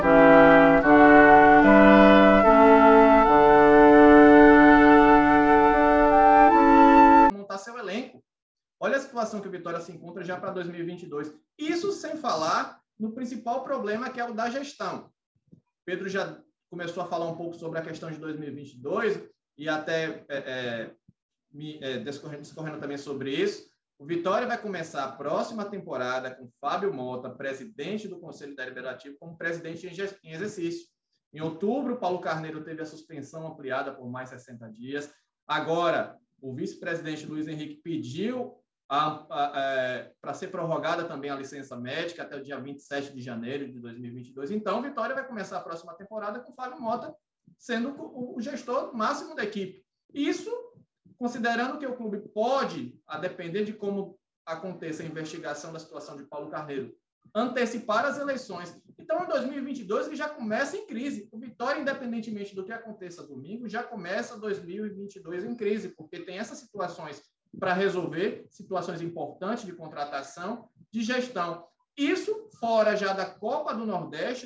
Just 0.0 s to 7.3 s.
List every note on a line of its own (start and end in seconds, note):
0.00 0.81 E3
0.00 0.83 C#4
0.00 0.81 G4
0.00 0.83 E5
0.81 1.63 D3
0.81 2.44 D4
0.81 1.62 F#4
0.81 1.62 F#5
1.62 2.44 G3
1.62 2.43 B4
1.62 3.24 E5
2.43 3.25 A3
2.43 3.25 C#4
2.43 7.29 A4
3.24 5.70 D3
3.24 6.46 D4
3.24 6.08 F#5
5.71 6.52 D4
6.09 6.50 G5
6.46 7.28 E4
6.46 7.30 A5
6.53 7.30 C#4